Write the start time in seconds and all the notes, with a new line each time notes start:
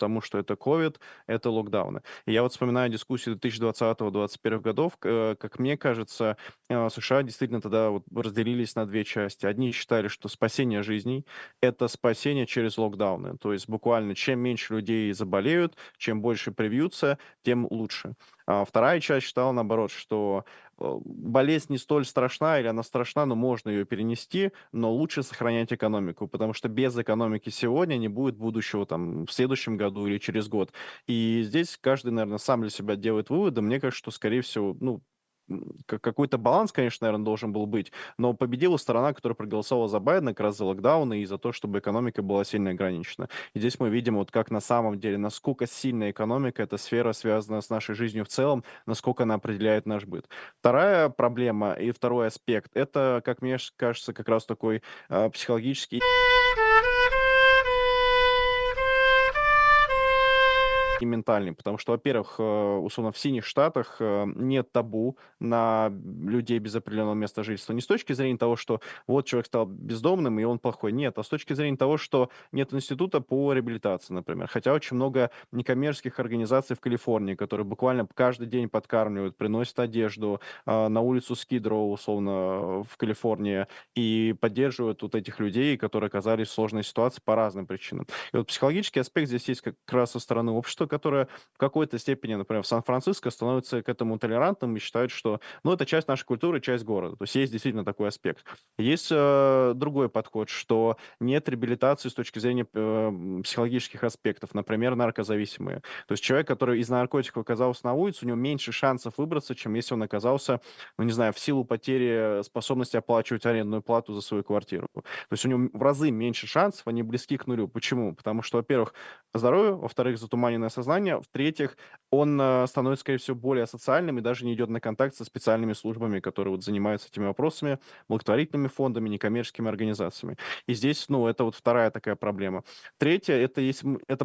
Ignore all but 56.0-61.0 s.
56.00 B4
56.56 A4
56.82 B4
57.10 C5
57.63 B4
58.76 C5
59.33 D5
59.88 C5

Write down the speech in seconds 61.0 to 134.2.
и ментальный, потому что, во-первых, э, условно, в синих штатах э, нет табу на людей без определенного места жительства. Не с точки зрения того, что вот человек стал бездомным, и он плохой. Нет, а с точки зрения того, что нет института по реабилитации, например. Хотя очень много некоммерческих организаций в Калифорнии, которые буквально каждый день подкармливают, приносят одежду э, на улицу Скидроу, условно, в Калифорнии, и поддерживают вот этих людей, которые оказались в сложной ситуации по разным причинам. И вот психологический аспект здесь есть как раз со стороны общества, которое в какой-то степени, например, в Сан-Франциско становится к этому толерантным и считают, что, ну, это часть нашей культуры, часть города. То есть есть действительно такой аспект. Есть э, другой подход подход, что нет реабилитации с точки зрения э, психологических аспектов, например, наркозависимые. То есть человек, который из наркотиков оказался на улице, у него меньше шансов выбраться, чем если он оказался, ну, не знаю, в силу потери способности оплачивать арендную плату за свою квартиру. То есть у него в разы меньше шансов, они близки к нулю. Почему? Потому что, во-первых, здоровью, во-вторых, затуманенное сознание, в-третьих, он э, становится, скорее всего, более социальным и даже не идет на контакт со специальными службами, которые вот занимаются этими вопросами, благотворительными фондами, некоммерческими организациями. И здесь, ну, это вот вторая такая проблема. Третье, это есть, это